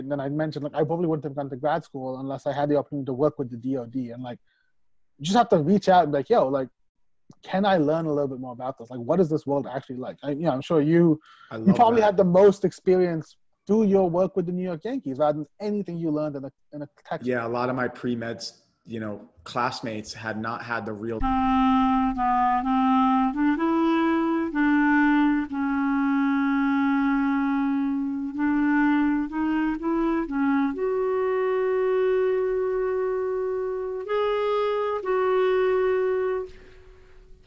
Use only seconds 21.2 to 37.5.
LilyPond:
\new Staff \with { instrumentName = "clarinet" } { \time 4/4 \tempo 4 = 126 c'2 b4 c'4~ | c'8 d'8 e'2 d'4~ | d'4 cis'2.~ | cis'2. d'4~ |
d'4 dis'4 e'4 cis'4 | fis'1~ | fis'2. gis'4~ | gis'4 fis'2. | }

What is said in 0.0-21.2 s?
And then I mentioned like I probably wouldn't have gone to grad school unless I had the opportunity to work with the DoD, and like you just have to reach out and be like, yo, like, can I learn a little bit more about this? Like, what is this world actually like? I, you know, I'm sure you you probably that. had the most experience through your work with the New York Yankees rather than anything you learned in a in a textbook. Yeah, a lot of my pre meds you know classmates had not had the real